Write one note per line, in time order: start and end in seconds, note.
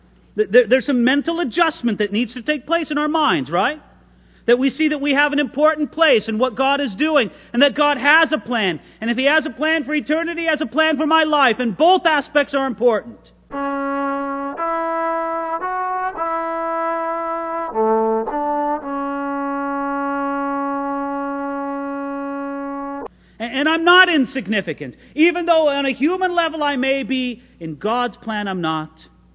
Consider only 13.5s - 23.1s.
13.51 14.57 C#4
14.57 15.60 E4
15.60 16.13 F#4
16.16 17.72 E4
17.72 18.25 A3
18.30 18.81 D4
18.81 23.06 C#4